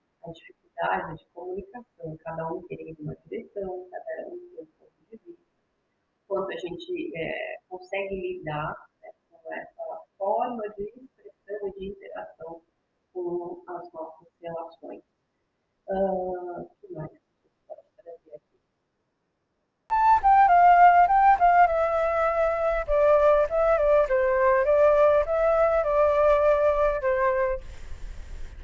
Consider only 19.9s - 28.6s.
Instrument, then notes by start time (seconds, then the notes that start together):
flute
19.90 A5
20.23 G5
20.48 F5
21.07 G5
21.39 F5
21.67 E5
22.87 D5
23.49 E5
23.77 D5
24.09 C5
24.65 D5
25.25 E5
25.83 D5
27.01 C5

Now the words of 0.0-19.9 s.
a dificuldade dificuldade de comunicação, cada um querendo uma direção, cada um tem um ponto de vista. Quanto a gente é, consegue lidar né, com essa forma de expressão e de interação com as nossas relações. Uh, o que mais pode trazer aqui?